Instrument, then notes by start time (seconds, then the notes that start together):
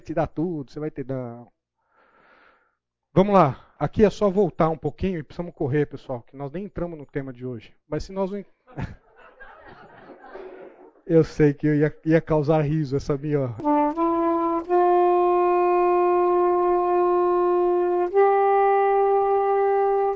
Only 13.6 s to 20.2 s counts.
saxophone
13.60 D4
13.93 E4
14.64 F4
18.10 G4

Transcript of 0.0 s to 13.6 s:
te dar tudo, você vai ter. Não. Vamos lá. Aqui é só voltar um pouquinho e precisamos correr, pessoal, que nós nem entramos no tema de hoje. Mas se nós não. eu sei que eu ia, ia, causar riso essa minha,